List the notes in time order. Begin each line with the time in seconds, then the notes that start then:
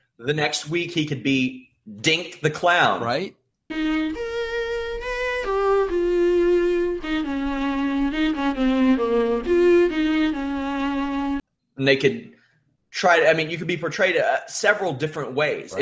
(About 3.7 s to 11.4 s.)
3.70 D#4
4.15 A#4
5.02 B4
5.44 G4
5.89 F4
7.03 D#4
7.24 C#4
8.12 D#4
8.34 C#4
8.55 C4
8.97 A#3
9.46 F4
9.90 D#4
10.33 C#4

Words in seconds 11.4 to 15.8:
and they could try to i mean you could be portrayed uh, several different ways Right.